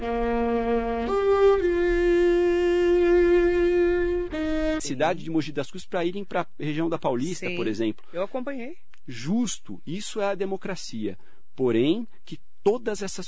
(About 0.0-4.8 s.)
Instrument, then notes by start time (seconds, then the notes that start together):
viola
0.00 A#3
1.07 G4
1.60 F4
4.32 D#4